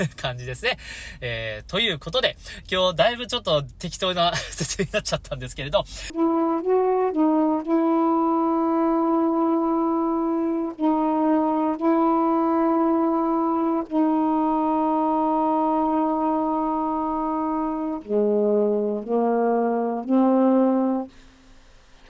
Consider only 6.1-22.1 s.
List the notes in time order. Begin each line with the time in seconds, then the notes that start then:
6.10 E4
6.61 F#4
7.12 D#4
7.62 E4
10.75 D#4
11.76 E4
13.86 D#4
18.01 G#3
19.03 A#3
20.04 C4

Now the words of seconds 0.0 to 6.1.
感じですね。えー、ということで、今日だいぶちょっと適当な 説明になっちゃったんですけれど、